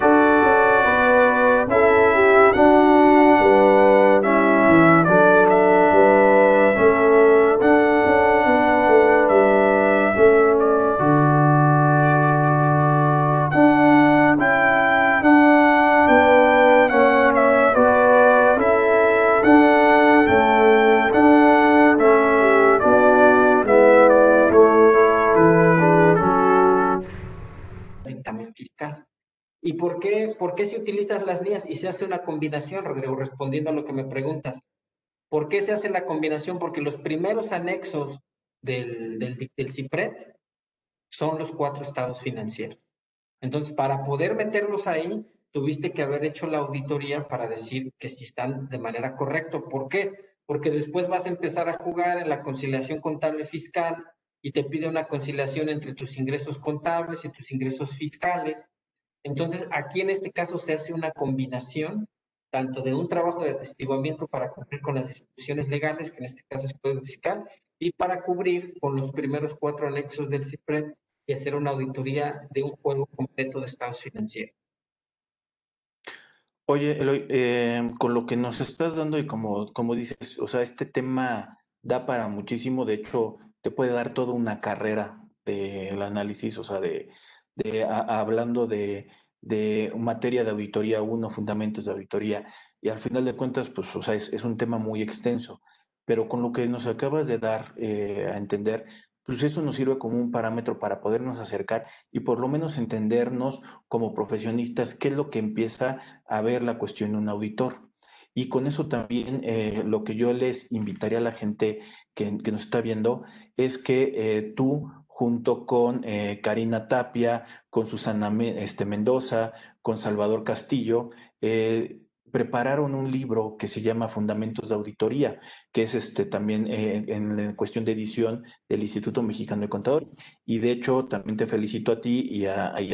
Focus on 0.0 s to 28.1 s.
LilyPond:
<<
  \new Staff \with { instrumentName = "trumpet" } { \time 4/4 \tempo 4 = 71 d''2 e''4 fis''4~ | fis''4 e''4 d''8 e''4.~ | e''4 fis''2 e''4~ | e''8 d''2.~ d''8 |
fis''4 g''4 fis''4 g''4 | fis''8 e''8 d''4 e''4 fis''4 | g''4 fis''4 e''4 d''4 | e''8 d''8 cis''4 b'4 a'4 | }
  \new Staff \with { instrumentName = "horn" } { \time 4/4 a'4 b'4 a'8 g'8 fis'4 | b'4 e'4 a'4 b'4 | a'2 b'2 | a'1~ |
a'2. b'4 | cis''4 b'4 a'2~ | a'2~ a'8 g'8 fis'4 | e'4. a'4 gis'8 fis'4 | }
  \new Staff \with { instrumentName = "trombone" } { \time 4/4 fis'2 e'4 d'4~ | d'4 cis'4 d'2 | cis'4 d'2. | cis'4 fis'2. |
d'4 e'4 d'2 | cis'4 fis'4 e'4 d'4 | a4 d'4 cis'4 d'4 | b4 a8 e'4 d'8 cis'4 | }
  \new Staff \with { instrumentName = "tuba" } { \time 4/4 d'8 cis'8 b4 cis'4 d'4 | g4. e8 fis4 g4 | a4 d'8 cis'8 b8 a8 g4 | a4 d2. |
d'4 cis'4 d'4 b4 | ais4 b4 cis'4 d'4 | cis'4 d'4 a4 b4 | gis4 a4 e4 fis4 | }
>>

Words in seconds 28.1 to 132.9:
dictamen fiscal. ¿Y por qué, por qué si utilizas las NIAS y se hace una combinación, Rodrigo, respondiendo a lo que me preguntas? ¿Por qué se hace la combinación? Porque los primeros anexos del, del, del CIPRED son los cuatro estados financieros. Entonces, para poder meterlos ahí, tuviste que haber hecho la auditoría para decir que si están de manera correcta. ¿Por qué? Porque después vas a empezar a jugar en la conciliación contable fiscal y te pide una conciliación entre tus ingresos contables y tus ingresos fiscales. Entonces, aquí en este caso se hace una combinación tanto de un trabajo de atestiguamiento para cumplir con las instituciones legales, que en este caso es Código Fiscal, y para cubrir con los primeros cuatro anexos del CIPRED y hacer una auditoría de un juego completo de estados financieros. Oye, Eloy, eh, con lo que nos estás dando y como, como dices, o sea, este tema da para muchísimo, de hecho, te puede dar toda una carrera del análisis, o sea, de, de hablando de, de materia de auditoría uno, fundamentos de auditoría, y al final de cuentas, pues, o sea, es, es un tema muy extenso pero con lo que nos acabas de dar eh, a entender, pues eso nos sirve como un parámetro para podernos acercar y por lo menos entendernos como profesionistas qué es lo que empieza a ver la cuestión de un auditor. Y con eso también eh, lo que yo les invitaría a la gente que, nos está viendo es que eh, tú junto con Karina Tapia, con Susana este, Mendoza, con Salvador Castillo, prepararon un libro que se llama Fundamentos de Auditoría, que es este también eh, en, cuestión de edición del Instituto Mexicano de Contadores. Y de hecho, también te felicito a ti y a,